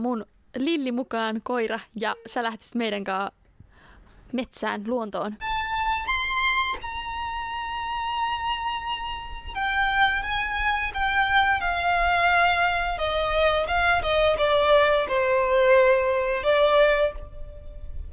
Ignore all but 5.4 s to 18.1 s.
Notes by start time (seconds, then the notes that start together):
5.40 A5
6.06 C6
6.81 A#5
9.54 G5
10.22 G#5
10.93 G5
11.60 F5
12.97 D#5
13.67 F5
14.02 D#5
14.37 D5
15.08 C5
16.43 D5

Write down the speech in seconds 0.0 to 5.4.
mun Lilli mukaan, koira, ja sä lähtisit meidän kanssa metsään, luontoon.